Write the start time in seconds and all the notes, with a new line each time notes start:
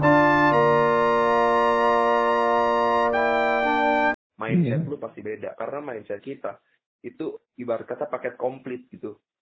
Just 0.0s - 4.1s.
0.00 D4 F4 D5 A5
0.51 A#3 A#5
3.12 E4 G5
3.63 D4